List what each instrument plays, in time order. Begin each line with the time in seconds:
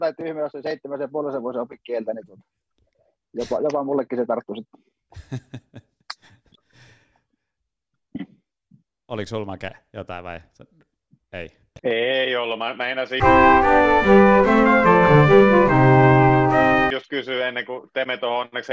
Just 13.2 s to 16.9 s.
13.20 double bass C4, saxophone E4, flute G4, trumpet C5
13.62 double bass B3, saxophone D4, trumpet D5
13.83 flute A4
14.02 double bass G3, saxophone G4, flute B4
14.43 double bass A3, saxophone C4, flute C5, trumpet E5
14.65 trumpet F5
14.84 double bass F3, saxophone A4, trumpet D5
15.07 double bass D3
15.25 double bass G3, saxophone G4, flute B4
15.48 saxophone F4
15.66 double bass C3, saxophone D#4, flute G4, trumpet C5
16.50 double bass C4, trumpet D#5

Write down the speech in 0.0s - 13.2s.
tai tyhmä, jos se seitsemän ja puolisen vuosi opi kieltä, niin tuota, jopa, jopa mullekin se tarttuu sitten. Oliko sulla jotain vai ei? Ei ollut. Mä, mä enäsin